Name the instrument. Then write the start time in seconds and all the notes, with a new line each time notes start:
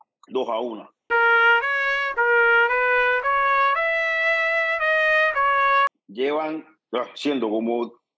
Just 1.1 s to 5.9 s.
trumpet
1.10 A#4
1.61 C#5
2.16 A#4
2.68 B4
3.22 C#5
3.75 E5
4.79 D#5
5.34 C#5